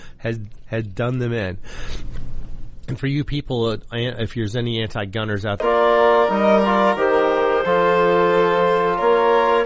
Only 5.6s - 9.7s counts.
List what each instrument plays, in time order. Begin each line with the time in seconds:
5.60 bassoon A#3, trombone F4, violin A#4, clarinet D5
6.28 bassoon G3, trombone D#4, clarinet D#5
6.60 trombone F4, clarinet D5
6.95 bassoon D#3, trombone G4, clarinet C5
7.64 bassoon F3, trombone F4, violin A4
8.97 bassoon A#3, violin A#4, clarinet C#5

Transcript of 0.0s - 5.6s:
has, has done them in. And for you people, uh, if there's any anti-gunners out